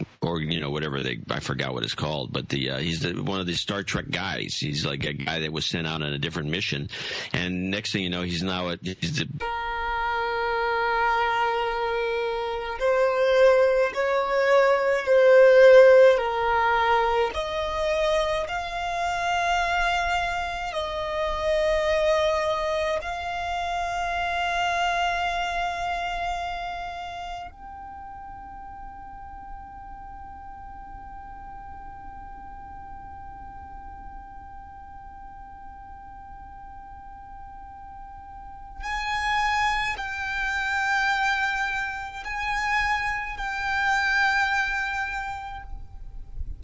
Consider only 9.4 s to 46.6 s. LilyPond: \new Staff \with { instrumentName = "violin" } { \time 4/4 \tempo 4 = 53 ais'2. c''4 | cis''4 c''4 ais'4 dis''4 | f''2 dis''2 | f''1 |
g''1~ | g''1~ | g''2 gis''4 g''4~ | g''4 gis''4 g''2 | }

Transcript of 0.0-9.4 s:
or you know, whatever they, I forgot what it's called, but the uh, he's the, one of the Star Trek guys. He's like a guy that was sent out on a different mission, and next thing you know, he's now a, he's